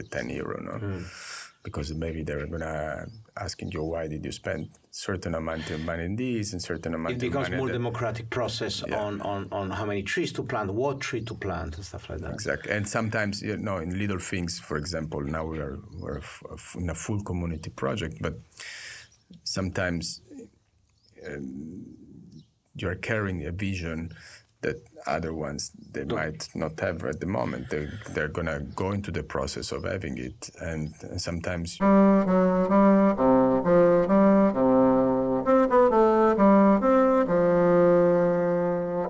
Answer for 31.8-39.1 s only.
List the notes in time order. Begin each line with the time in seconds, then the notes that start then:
31.80 G3
32.25 F#3
32.68 G3
33.16 C3
33.64 F3
34.07 G3
34.53 C3
35.44 C4
35.69 B3
35.90 A3
36.37 G3
36.80 C4
37.27 F3